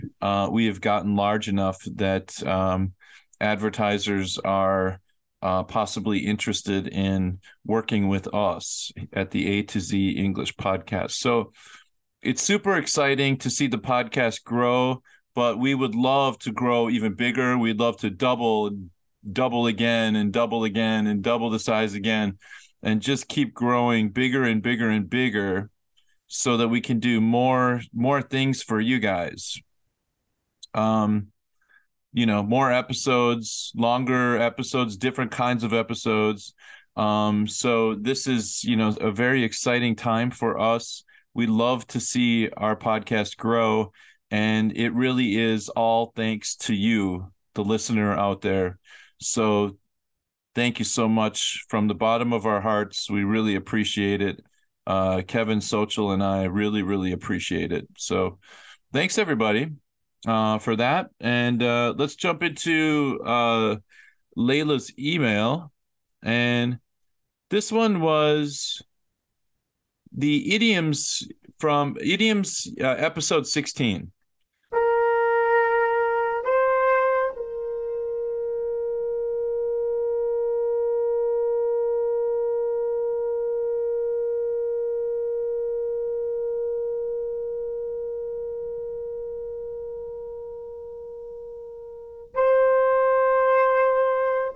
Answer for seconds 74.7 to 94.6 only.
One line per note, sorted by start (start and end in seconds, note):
74.72 76.44 A#4
76.44 77.32 C5
77.36 92.34 A#4
92.34 94.54 C5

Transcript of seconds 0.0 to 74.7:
uh, we have gotten large enough that um, advertisers are uh, possibly interested in working with us at the A to Z English podcast. So it's super exciting to see the podcast grow, but we would love to grow even bigger. We'd love to double, double again, and double again, and double the size again and just keep growing bigger and bigger and bigger so that we can do more more things for you guys. Um you know more episodes longer episodes different kinds of episodes. Um so this is you know a very exciting time for us. We love to see our podcast grow and it really is all thanks to you the listener out there. So thank you so much from the bottom of our hearts. We really appreciate it. Uh, Kevin Sochel and I really, really appreciate it. So thanks everybody uh, for that. And uh, let's jump into uh, Layla's email. And this one was the idioms from idioms uh, episode 16.